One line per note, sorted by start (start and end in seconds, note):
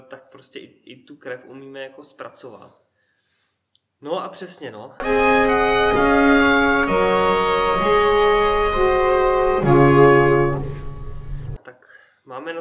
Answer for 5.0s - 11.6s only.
5.00 5.92 C4
5.00 6.87 G#4
5.00 6.40 D#5
5.00 5.48 G#5
5.48 5.94 F#5
5.95 6.87 C#4
5.95 6.86 F5
6.40 8.71 C#5
6.86 7.79 F#3
6.86 7.79 A#4
6.86 9.63 D#5
7.79 9.62 G#3
7.79 8.71 G#4
8.72 9.62 F#4
8.72 9.63 C5
9.62 10.55 C#3
9.62 10.55 F4
9.62 10.56 G#4
9.62 10.56 C#5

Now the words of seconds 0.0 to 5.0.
tak prostě i, i tu krev umíme jako zpracovat. No a přesně, no,